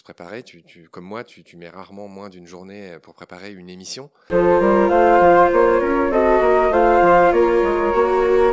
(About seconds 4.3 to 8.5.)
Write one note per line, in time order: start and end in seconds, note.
4.30 4.60 F3
4.30 6.12 F4
4.30 4.60 A4
4.30 4.88 C5
4.60 4.89 G3
4.60 4.89 A#4
4.88 5.20 A3
4.88 5.80 C5
4.88 5.49 F5
5.20 5.50 F3
5.52 5.81 A#3
5.52 6.12 C#5
5.80 6.09 C#4
5.80 6.10 A#4
6.09 6.40 C4
6.09 6.71 F#4
6.09 6.41 A4
6.09 6.73 D#5
6.40 6.69 A#3
6.40 6.71 A#4
6.69 7.00 A3
6.69 7.92 F4
6.69 7.32 C5
6.69 7.32 F5
7.01 7.31 F3
7.31 7.62 A#3
7.31 8.52 A#4
7.31 8.52 C#5
7.62 7.92 G#3
7.92 8.52 A#3
7.92 8.52 F#4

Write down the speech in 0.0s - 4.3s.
préparer. Tu, tu, comme moi, tu, tu mets rarement moins d'une journée pour préparer une émission.